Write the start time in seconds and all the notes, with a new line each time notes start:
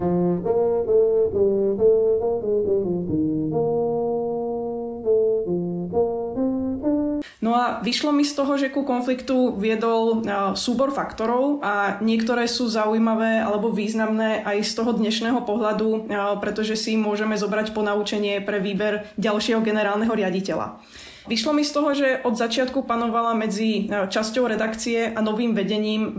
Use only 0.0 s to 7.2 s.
0.00 F3
0.44 A#3
0.86 A3
1.33 G3
1.77 A3
2.20 A#3
2.41 G#3
2.65 G3
2.84 F3
3.08 D#3
3.51 A#3
5.03 A3
5.45 F3
5.92 A#3
6.35 C4
6.82 D4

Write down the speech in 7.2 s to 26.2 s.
No a vyšlo mi z toho, že ku konfliktu viedol súbor faktorov a niektoré sú zaujímavé alebo významné aj z toho dnešného pohľadu, pretože si môžeme zobrať ponaučenie pre výber ďalšieho generálneho riaditeľa. Vyšlo mi z toho, že od začiatku panovala medzi e, časťou redakcie a novým vedením